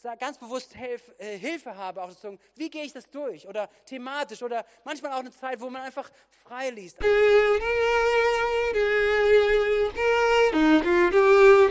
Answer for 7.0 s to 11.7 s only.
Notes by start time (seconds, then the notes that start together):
7.02 G#4
7.59 A#4
8.73 G#4
9.96 A#4
10.52 D#4
10.84 F4
11.11 G4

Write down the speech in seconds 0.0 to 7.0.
ganz bewusst Hilf, äh, Hilfe habe, auch sozusagen, wie gehe ich das durch? Oder thematisch. Oder manchmal auch eine Zeit, wo man einfach frei liest.